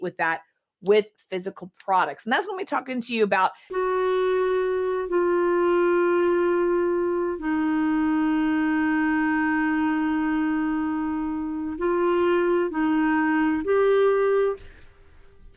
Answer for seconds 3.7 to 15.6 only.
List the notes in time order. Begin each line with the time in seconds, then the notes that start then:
3.70 F#4
5.08 F4
7.38 D#4
11.78 F4
12.70 D#4
13.64 G4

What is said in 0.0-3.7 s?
with that with physical products? And that's what we're talking to you about